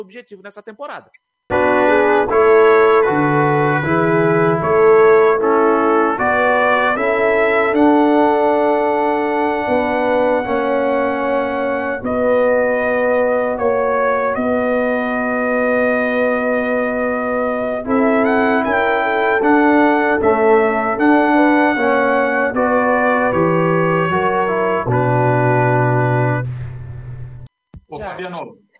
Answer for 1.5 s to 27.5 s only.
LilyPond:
<<
  \new Staff \with { instrumentName = "trumpet" } { \time 4/4 \tempo 4 = 77 b'4 cis''4 b'2 | cis''4 a'4 d''4 e''4 | fis''1~ | fis''4. dis''2 cis''8~ |
cis''8 dis''2.~ dis''8~ | dis''4 e''8 fis''8 g''4 fis''4 | e''4 fis''2 d''4 | cis''2 b'2 | }
  \new Staff \with { instrumentName = "horn" } { \time 4/4 fis'8 gis'8 a'2 gis'4 | a'4 e'4 b'4 a'4~ | a'2~ a'8 b'4 cis''8~ | cis''4. b'2 cis''8~ |
cis''8 b'2.~ b'8~ | b'4 a'4 ais'8 a'4.~ | a'4. b'8 cis''4 b'4~ | b'4 ais'4 fis'2 | }
  \new Staff \with { instrumentName = "trombone" } { \time 4/4 d'4 e'4 fis'4 e'4~ | e'4 cis'4 fis'4 e'4 | d'2.~ d'8 cis'8~ | cis'4. fis'2~ fis'8~ |
fis'1~ | fis'4 e'2 d'4 | a4 d'4 cis'4 fis'4 | g'4 fis'8 e'8 d'2 | }
  \new Staff \with { instrumentName = "tuba" } { \time 4/4 b4 a4 d4 e4 | a2 b4 cis'4 | d'2~ d'8 b4 ais8~ | ais4. b2 ais8~ |
ais8 b2.~ b8~ | b4 c'4 cis'4 d'4 | cis'4 d'4 ais4 b4 | e4 fis4 b,2 | }
>>